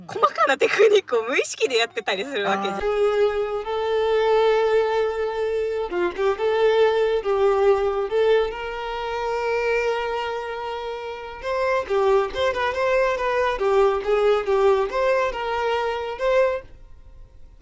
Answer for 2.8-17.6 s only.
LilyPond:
\new Staff \with { instrumentName = "violin" } { \time 4/4 \tempo 4 = 139 gis'2 a'2~ | a'2.~ a'16 f'8 g'16~ | g'16 a'2 g'4.~ g'16~ | g'16 a'4 ais'2~ ais'8.~ |
ais'1 | c''4 g'4 c''8 b'8 c''4 | b'4 g'4 gis'4 g'4 | c''4 ais'2 c''4 | }